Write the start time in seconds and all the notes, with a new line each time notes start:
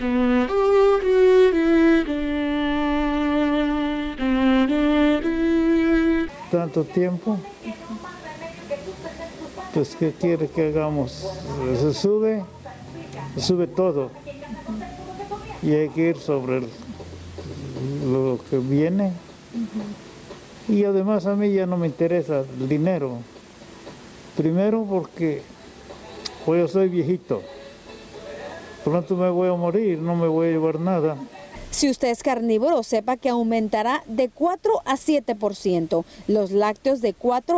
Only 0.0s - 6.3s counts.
0.00 B3
0.48 G4
1.01 F#4
1.52 E4
2.06 D4
4.18 C4
4.68 D4
5.22 E4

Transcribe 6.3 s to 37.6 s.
tanto tiempo pues ¿qué quiere que hagamos? Se sube, sube todo. Y hay que ir sobre lo que viene. Y además a mí ya no me interesa el dinero. Primero porque pues yo soy viejito. Pronto me voy a morir, no me voy a llevar nada. Si usted es carnívoro, sepa que aumentará de 4 a 7%, los lácteos de 4